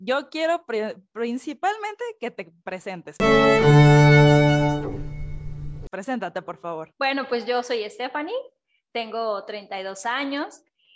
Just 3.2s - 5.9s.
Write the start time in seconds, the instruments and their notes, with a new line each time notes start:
3.20 double bass A3, horn C#4, violin A4 E5
3.62 double bass D3, horn D4, violin F#5